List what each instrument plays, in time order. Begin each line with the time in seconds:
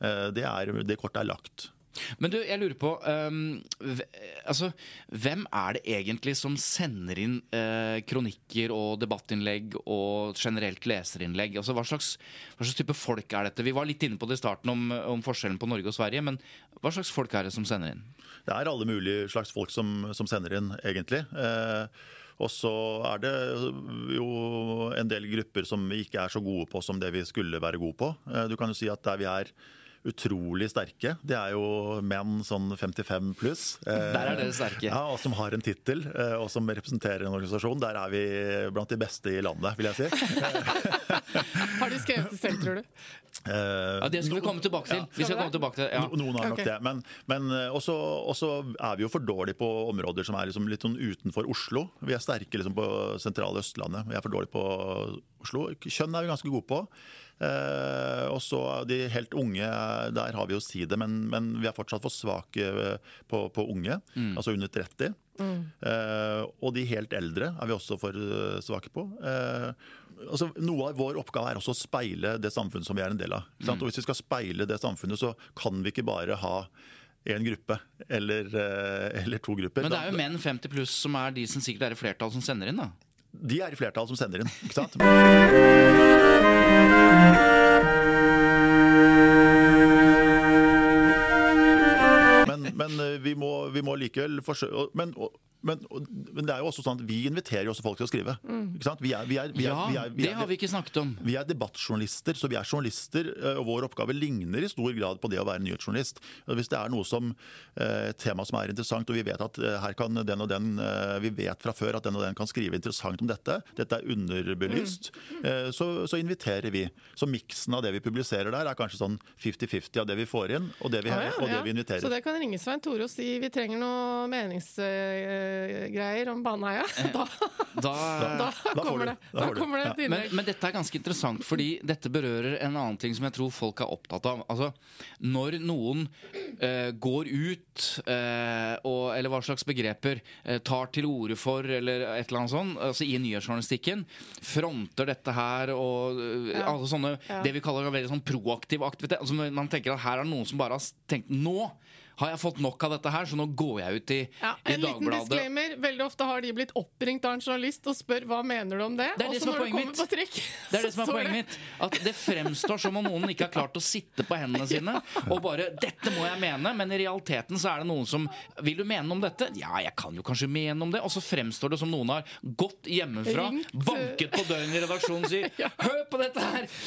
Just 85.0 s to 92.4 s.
85.00 cello G3 D4, trumpet B4, clarinet D5
85.28 cello D#4
85.38 cello F4
85.47 cello C3 D#4, trumpet G4, clarinet C5
85.93 cello C4, clarinet D#5
86.18 cello A#3 D4
86.39 cello G#3 D#4, trumpet C5
86.67 cello G3
86.89 cello G#3, clarinet F5
87.11 cello F3
87.34 cello A#3 D4, trumpet A#4
87.81 cello D#3 D#4, clarinet G5
91.09 cello D#4
91.28 clarinet F5
91.54 clarinet G5
91.80 cello D4
91.98 cello C4 D4, trumpet D5
92.22 cello B3